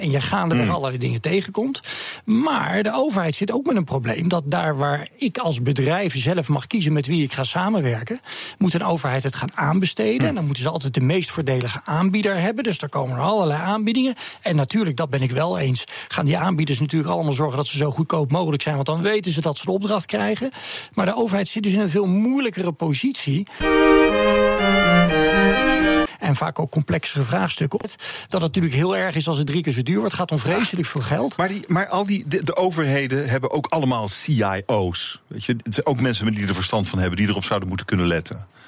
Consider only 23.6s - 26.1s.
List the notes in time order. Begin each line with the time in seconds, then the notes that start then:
23.60 D#4 G4 A#4 D#5
24.08 G#3 G#4 C5
24.57 G3 D5 F5
24.84 F3
25.08 D#3 A#4 D#5 G5
25.32 G3
25.54 C4 D#4
25.83 A#3 D5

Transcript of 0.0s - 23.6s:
En je gaandeweg Hmm. allerlei dingen tegenkomt. Maar de overheid zit ook met een probleem. Dat daar waar ik als bedrijf zelf mag kiezen met wie ik ga samenwerken... moet een overheid het gaan aanbesteden. En dan moeten ze altijd de meest voordelige aanbieder hebben. Dus daar komen er allerlei aanbiedingen. En natuurlijk, dat ben ik wel eens, gaan die aanbieders natuurlijk allemaal zorgen dat ze zo goedkoop mogelijk zijn. Want dan weten ze dat ze de opdracht krijgen. Maar de overheid zit dus in een veel moeilijkere positie.